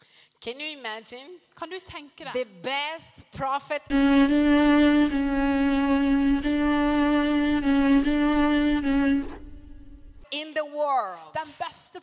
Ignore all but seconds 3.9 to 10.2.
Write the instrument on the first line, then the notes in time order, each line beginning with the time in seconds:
viola
3.90 C#4
4.29 D4
5.10 C#4
6.43 D4
7.62 C#4
8.04 D4
8.82 C#4